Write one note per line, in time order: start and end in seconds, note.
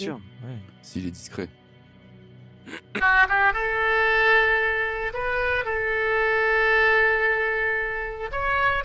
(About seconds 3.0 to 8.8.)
3.00 3.27 F#4
3.28 3.53 G4
3.53 5.12 A4
5.13 5.65 B4
5.65 8.30 A4
8.31 8.84 C#5